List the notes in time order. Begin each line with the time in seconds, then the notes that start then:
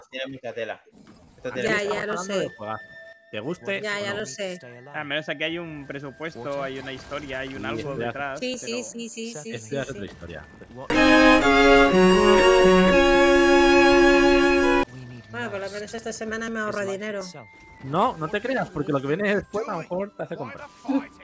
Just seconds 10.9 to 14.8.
10.90 C4 D#4 D#5 G#5
11.40 C#4 G#4 C#5 F5
11.91 F#3 F#4 A#5
12.13 G#3
12.40 A#3
12.64 F#3
12.89 C#4 F4 G#5
14.61 B4